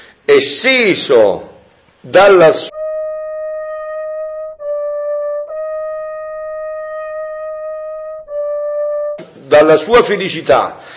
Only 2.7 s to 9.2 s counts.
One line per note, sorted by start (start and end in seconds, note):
2.70 4.55 D#5
4.59 5.48 D5
5.48 8.25 D#5
8.26 9.18 D5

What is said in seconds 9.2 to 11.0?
dalla sua felicità